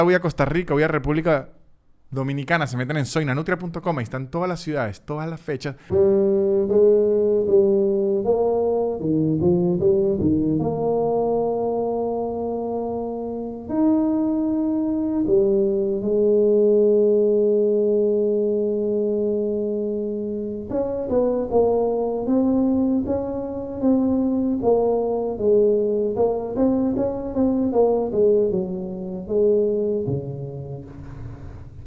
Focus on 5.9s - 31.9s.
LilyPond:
\new Staff \with { instrumentName = "tuba" } { \time 4/4 \tempo 4 = 77 g4 gis4 g4 ais4 | dis8 f8 g8 dis8 ais2~ | ais2 dis'2 | g4 gis2.~ |
gis2. cis'8 b8 | ais4 c'4 cis'4 c'4 | ais4 gis4 ais8 c'8 cis'8 c'8 | ais8 gis8 fis4 gis4 cis4 | }